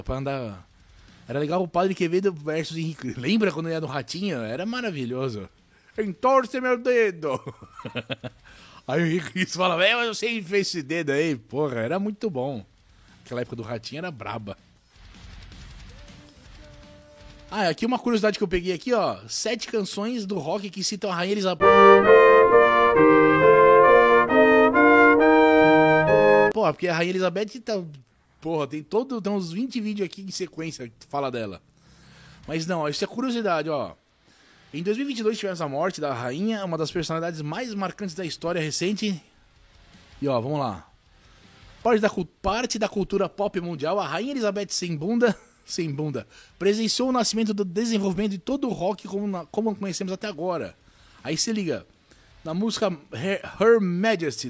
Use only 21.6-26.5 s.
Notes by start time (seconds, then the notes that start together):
21.60 G3 G4 A#4 D5
22.02 A3 F4 C5 D#5
22.50 A#3 A#4 D5
22.95 D#3 G4 C5
23.38 A3 F4 C5
23.82 A#3 D5
24.07 A#4
24.28 C4 D#4 A4 D#5
24.72 D4 F4 A#4 F5
25.17 D#4 G5
25.61 D#3
26.06 G#3 C5 G#5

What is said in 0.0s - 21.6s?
pra andar. Era legal o Padre Quevedo versus Henrique. Lembra quando ia no Ratinho? Era maravilhoso. Entorce meu dedo! aí o Henrique Cristo fala, velho, eu sei fez esse dedo aí. Porra, era muito bom. Aquela época do Ratinho era braba. Ah, aqui uma curiosidade que eu peguei aqui, ó. Sete canções do rock que citam a Rainha Elizabeth.